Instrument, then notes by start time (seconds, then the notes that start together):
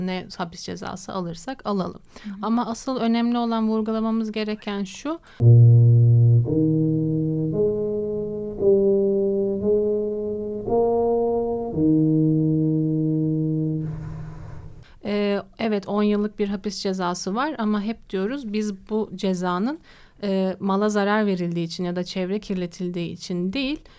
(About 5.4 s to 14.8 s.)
tuba
5.40 A#2
6.47 D#3
7.52 G#3
8.60 G3
9.60 G#3
10.68 A#3
11.73 D#3